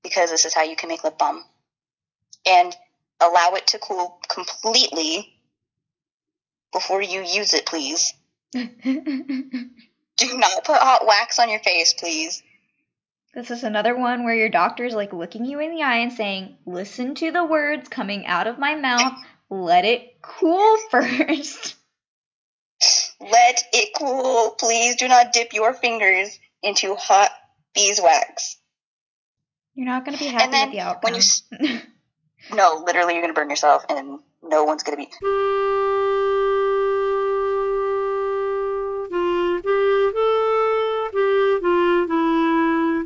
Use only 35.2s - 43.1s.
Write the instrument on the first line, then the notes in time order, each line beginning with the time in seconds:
clarinet
35.22 G4
39.10 F4
39.63 G4
40.12 A4
41.12 G4
41.60 F4
42.06 E4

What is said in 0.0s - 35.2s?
because this is how you can make lip balm. And allow it to cool completely before you use it, please. Do not put hot wax on your face, please. This is another one where your doctor is like looking you in the eye and saying, Listen to the words coming out of my mouth. Let it cool first. Let it cool. Please do not dip your fingers into hot beeswax. You're not going to be happy then with the outcome. when you No, literally, you're going to burn yourself, and no one's going to be.